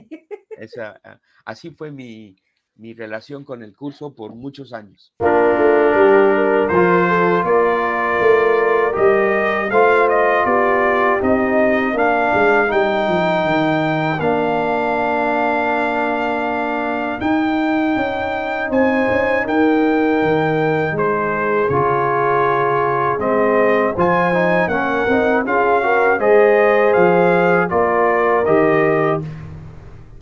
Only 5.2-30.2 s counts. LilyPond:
<<
  \new Staff \with { instrumentName = "trumpet" } { \time 4/4 \tempo 4 = 80 ais'2 c''4 d''4~ | d''4 dis''4 f''8 dis''8 d''4 | dis''4 f''4 g''2 | f''1 |
g''2 gis''4 g''4~ | g''4 c''4 cis''2 | dis''4 gis''4 fis''4 f''4 | dis''4 f''4 d''4 dis''4 | }
  \new Staff \with { instrumentName = "horn" } { \time 4/4 f'4 g'8 ais'4 a'8 ais'4~ | ais'2 c''4 g'4~ | g'4 ais'2.~ | ais'1~ |
ais'2 c''4 ais'4~ | ais'4 gis'2.~ | gis'4 c''4 ais'4 gis'8 ais'8 | c''2 ais'2 | }
  \new Staff \with { instrumentName = "trombone" } { \time 4/4 d'2 f'2~ | f'4 g'4 f'2 | dis'4 d'4 dis'2 | d'1 |
dis'1~ | dis'2 f'2 | c'4 f'8 dis'8 cis'8 dis'8 f'8 fis'8 | gis'2 f'4 g'4 | }
  \new Staff \with { instrumentName = "tuba" } { \time 4/4 ais8 a8 g4 f4 ais4 | a4 g4 a4 b4 | c'4 ais8 gis8 g8 f8 dis4 | ais1 |
dis'4 cis'4 c'8 cis'8 dis'4 | dis4 gis4 cis2 | gis4 f4 ais8 c'8 cis'4 | gis4 f4 ais4 dis4 | }
>>